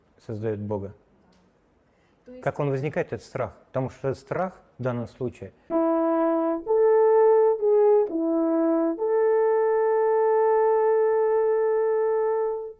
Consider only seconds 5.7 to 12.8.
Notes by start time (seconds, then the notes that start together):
5.70 E4
6.66 A4
7.59 G#4
8.09 E4
8.97 A4